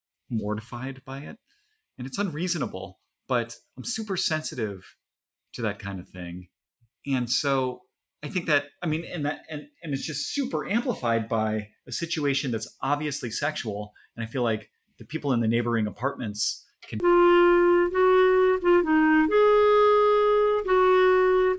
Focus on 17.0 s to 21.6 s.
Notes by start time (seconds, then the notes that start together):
17.00 F4
17.90 F#4
18.62 F4
18.83 D#4
19.28 G#4
20.65 F#4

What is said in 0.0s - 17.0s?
mortified by it, and it's unreasonable. But I'm super sensitive to that kind of thing, and so I think that I mean, and that and and it's just super amplified by a situation that's obviously sexual, and I feel like the people in the neighboring apartments can